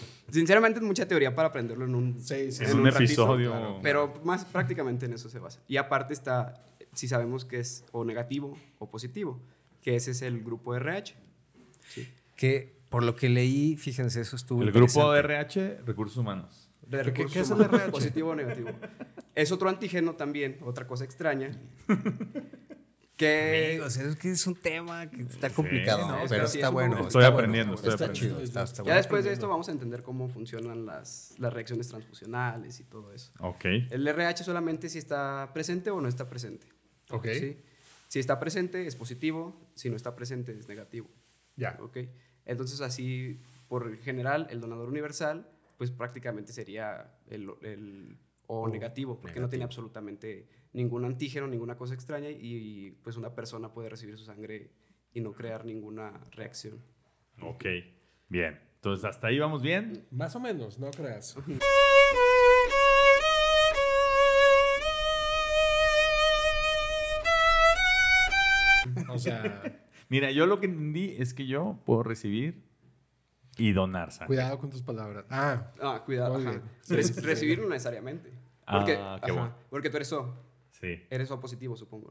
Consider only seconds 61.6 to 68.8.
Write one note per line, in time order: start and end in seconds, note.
61.60 62.13 C#5
62.13 62.67 B4
62.70 63.19 C#5
63.19 63.73 D#5
63.74 64.80 C#5
64.80 67.21 D#5
67.24 67.75 E5
67.75 68.29 F#5
68.31 68.84 G5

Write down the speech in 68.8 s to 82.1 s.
O sea, Mira, yo lo que entendí es que yo puedo recibir y donar sangre. cuidado con tus palabras. Ah, Ah, cuidado. Ajá. Re- Sí, sí, sí. recibir no necesariamente. Porque, Ah, qué ajá, bueno. porque tú eres O. Sí. Eres O positivo, supongo.